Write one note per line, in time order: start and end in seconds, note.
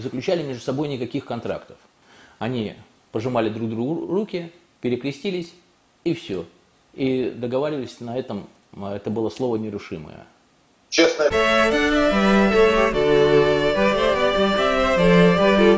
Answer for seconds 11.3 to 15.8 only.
11.30 11.72 A3
11.30 12.10 A4
11.30 11.69 C#5
11.30 11.71 E5
11.69 12.11 D4
11.69 12.50 D5
11.69 11.91 F#5
11.93 12.93 E5
12.11 12.52 G3
12.11 12.49 B4
12.49 12.93 A3
12.49 12.70 A4
12.49 12.93 C#5
12.75 12.91 G4
12.91 13.74 D3
12.91 13.73 F#4
12.91 13.74 A4
12.91 14.56 D5
13.74 13.93 G3
13.74 14.97 G4
13.74 13.94 B4
13.93 14.13 A3
13.93 14.16 C5
14.13 14.34 B3
14.13 14.77 D5
14.36 14.56 G3
14.57 14.96 C4
14.57 14.97 E5
14.77 15.38 C5
14.96 15.37 F3
14.96 15.35 A4
14.96 15.77 D5
15.35 15.77 G3
15.35 15.56 G4
15.35 15.58 B4
15.57 15.77 F4
15.57 15.77 A4